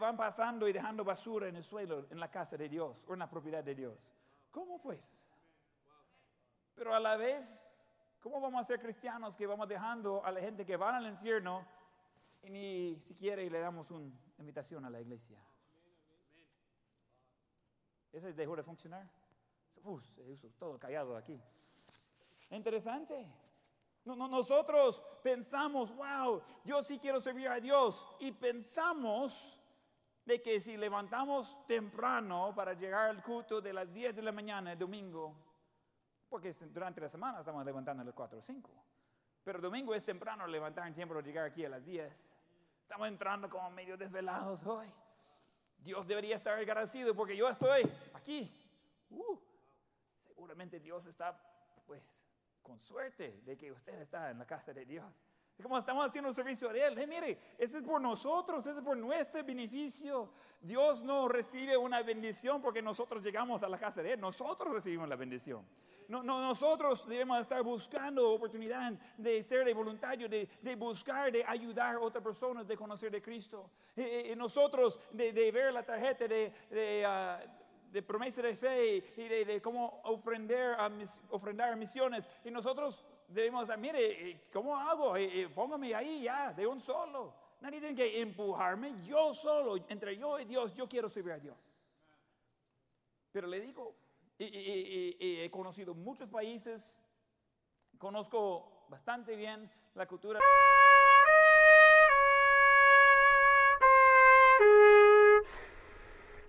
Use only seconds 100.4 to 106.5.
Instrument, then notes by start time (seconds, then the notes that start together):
trumpet
100.40 C#5
101.25 D#5
102.09 C#5
103.81 C5
104.59 G#4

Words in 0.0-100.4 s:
van pasando y dejando basura en el suelo en la casa de Dios o en la propiedad de Dios. ¿Cómo pues? Pero a la vez, ¿cómo vamos a ser cristianos que vamos dejando a la gente que van al infierno y ni siquiera le damos una invitación a la iglesia? ¿Eso dejó de funcionar? Uf, se todo callado aquí. Interesante. No, nosotros pensamos, wow, yo sí quiero servir a Dios. Y pensamos de que si levantamos temprano para llegar al culto de las 10 de la mañana el domingo, porque durante la semana estamos levantando a las 4 o 5, pero domingo es temprano levantar en tiempo para llegar aquí a las 10. Estamos entrando como medio desvelados hoy. Dios debería estar agradecido porque yo estoy aquí. Uh, seguramente Dios está, pues, con suerte de que usted está en la casa de Dios. Como estamos haciendo un servicio de Él. mire, ese es por nosotros, ese es por nuestro beneficio. Dios no recibe una bendición porque nosotros llegamos a la casa de Él. Nosotros recibimos la bendición. No, no, nosotros debemos estar buscando oportunidad de ser de voluntario, de, de, buscar, de ayudar a otras personas de conocer de Cristo. Y, eh, eh, nosotros de, ver la tarjeta de, de ah, de promesa de fe y de, cómo ofrendar a, ofrendar misiones. Y nosotros debemos, mire, eh, ¿cómo hago? Eh, eh, póngame ahí ya, de un solo. Nadie tiene que empujarme, yo solo, entre yo y Dios, yo quiero servir a Dios. Pero le digo, he conocido muchos países, conozco bastante bien la cultura